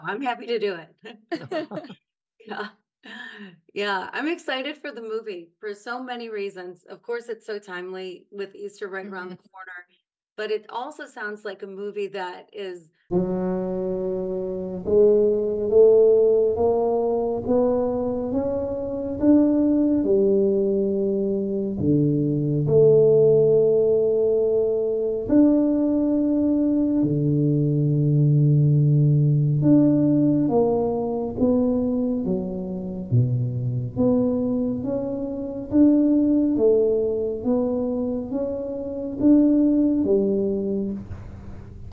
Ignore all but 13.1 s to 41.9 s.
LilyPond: \new Staff \with { instrumentName = "tuba" } { \time 4/4 \tempo 4 = 69 fis2 gis4 a4 | ais4 b4 cis'4 d'4 | g2 d4 a4~ | a2 d'2 |
d2. d'4 | ais4 b4 fis4 b,4 | b4 cis'4 d'4 a4 | b4 cis'4 d'4 g4 | }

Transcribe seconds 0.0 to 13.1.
I'm happy to do it. yeah. Yeah, I'm excited for the movie for so many reasons. Of course, it's so timely with Easter right mm-hmm. around the mm-hmm. corner, but it also sounds like a movie that is